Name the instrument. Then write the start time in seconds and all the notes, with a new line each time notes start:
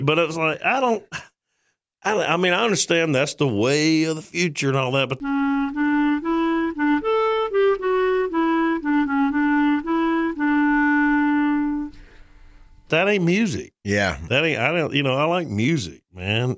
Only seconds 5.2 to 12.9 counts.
clarinet
5.20 C#4
5.72 D4
6.21 E4
6.75 D4
7.01 A4
7.51 G4
7.79 F#4
8.29 E4
8.80 D4
9.05 C#4
9.30 D4
9.82 E4
10.36 D4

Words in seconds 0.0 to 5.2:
But it was like, I don't. I, I mean, I understand that's the way of the future and all that, but